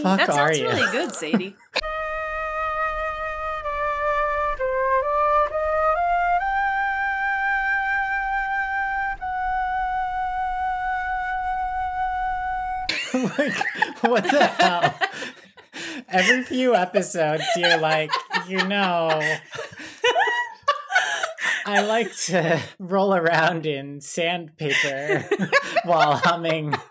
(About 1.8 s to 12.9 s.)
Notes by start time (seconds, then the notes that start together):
1.81 D#5
3.63 D5
4.58 C5
5.02 D5
5.50 D#5
5.95 F5
6.39 G5
9.19 F#5